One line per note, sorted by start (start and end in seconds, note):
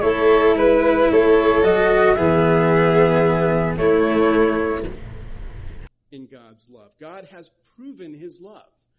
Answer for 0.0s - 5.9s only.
0.00 0.55 A3
0.00 1.62 E4
0.00 0.57 A4
0.00 0.54 C#5
0.55 1.08 G#3
0.55 1.10 B4
0.55 1.11 B4
1.10 1.64 A3
1.10 2.16 A4
1.10 1.64 C#5
1.62 2.17 F#3
1.62 2.16 F#4
1.62 2.14 D#5
2.14 3.77 E3
2.14 3.76 B3
2.14 3.77 G#4
2.14 3.74 E5
3.76 4.83 A3
3.76 4.85 A3
3.76 4.87 E4
3.76 4.84 C#5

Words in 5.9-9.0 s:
in God's love. God has proven his love